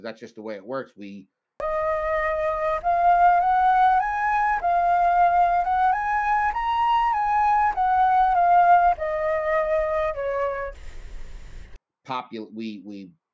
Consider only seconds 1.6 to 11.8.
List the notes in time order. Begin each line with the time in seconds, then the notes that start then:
1.60 D#5
2.82 F5
3.40 F#5
3.99 G#5
4.61 F5
5.64 F#5
5.92 G#5
6.53 A#5
7.13 G#5
7.74 F#5
8.34 F5
8.97 D#5
10.14 C#5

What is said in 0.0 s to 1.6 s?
that's just the way it works. We